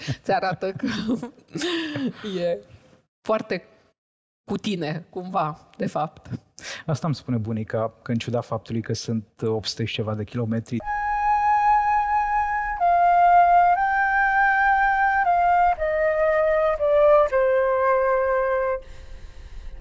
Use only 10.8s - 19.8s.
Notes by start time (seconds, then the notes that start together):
10.80 G#5
12.78 F5
13.75 G5
15.24 F5
15.77 D#5
16.79 D5
17.30 C5